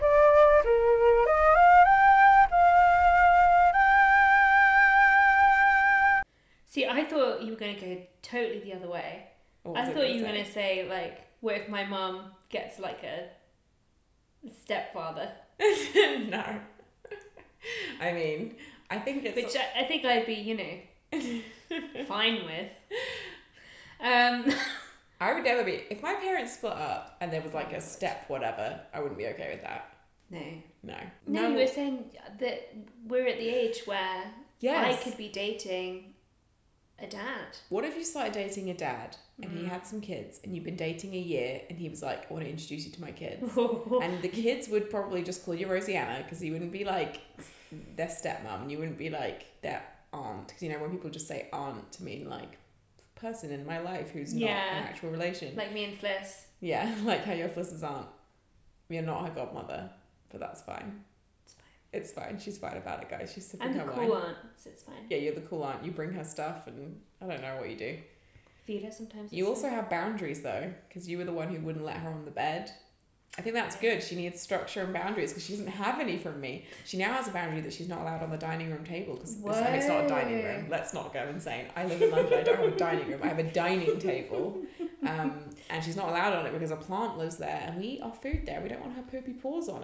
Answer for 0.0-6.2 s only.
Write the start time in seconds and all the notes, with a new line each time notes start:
0.00 D5
0.64 A#4
1.26 D#5
1.55 F5
1.84 G5
2.50 F5
3.72 G5